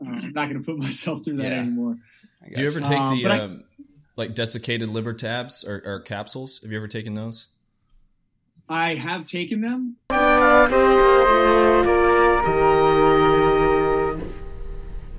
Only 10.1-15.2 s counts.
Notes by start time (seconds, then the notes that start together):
10.10 B3 D4 D5 G5
10.40 F5
10.69 C4 G4 C5 D#5
10.99 A#3
11.26 A3 F4
11.85 A#3 A#4 D5
12.43 D#3 G4 D#5